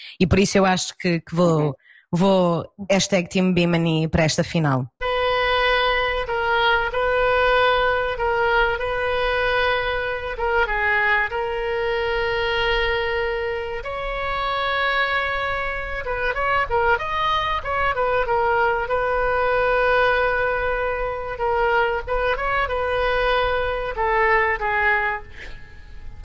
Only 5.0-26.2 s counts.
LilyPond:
\new Staff \with { instrumentName = "oboe" } { \time 4/4 \tempo 4 = 95 b'2 ais'4 b'4~ | b'4 ais'4 b'2~ | b'8 ais'8 gis'4 ais'2~ | ais'2 cis''2~ |
cis''4. b'8 cis''8 ais'8 dis''4 | cis''8 b'8 ais'4 b'2~ | b'2 ais'4 b'8 cis''8 | b'2 a'4 gis'4 | }